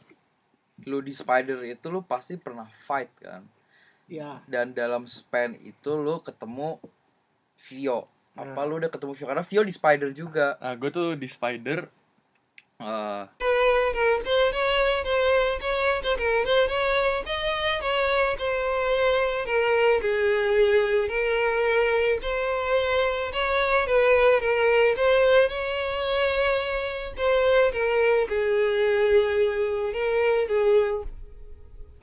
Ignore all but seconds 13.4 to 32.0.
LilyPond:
\new Staff \with { instrumentName = "violin" } { \time 4/4 \tempo 4 = 109 b'4 ais'8 c''8 cis''4 c''4 | cis''8. c''16 ais'8 c''8 cis''4 dis''4 | cis''4 c''2 ais'4 | gis'2 ais'2 |
c''2 cis''4 b'4 | ais'4 c''4 cis''2~ | cis''4 c''4 ais'4 gis'4~ | gis'2 ais'4 gis'4 | }